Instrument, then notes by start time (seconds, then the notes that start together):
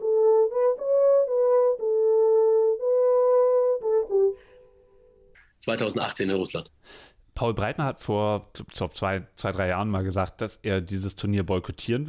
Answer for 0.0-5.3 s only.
horn
0.00 A4
0.50 B4
0.78 C#5
1.27 B4
1.79 A4
2.79 B4
3.81 A4
4.09 G4